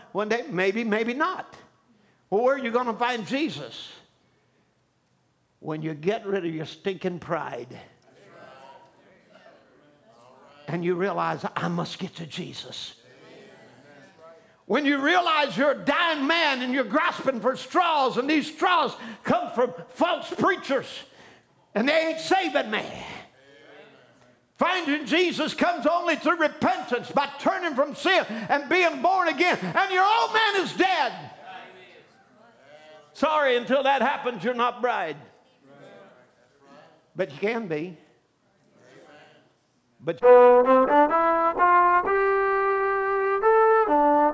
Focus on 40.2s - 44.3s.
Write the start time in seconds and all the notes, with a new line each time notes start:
40.22 B3
40.64 C4
40.88 D4
41.09 E4
41.58 F4
42.06 G4
43.42 A4
43.87 D4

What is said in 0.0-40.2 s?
one day? Maybe, maybe not. Well, where are you going to find Jesus? When you get rid of your stinking pride and you realize, I must get to Jesus. When you realize you're a dying man and you're grasping for straws, and these straws come from false preachers, and they ain't saving me. Finding Jesus comes only through repentance by turning from sin and being born again, and your old man is dead. Sorry, until that happens, you're not bride. But you can be. But